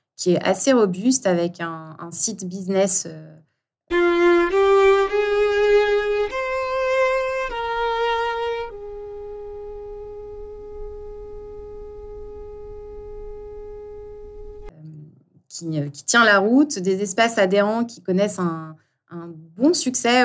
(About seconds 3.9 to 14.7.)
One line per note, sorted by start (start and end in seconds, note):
3.90 4.50 F4
4.51 5.09 G4
5.09 6.29 G#4
6.30 7.49 C5
7.49 8.69 A#4
8.69 14.69 G#4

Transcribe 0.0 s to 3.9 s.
qui est assez robuste avec un, site business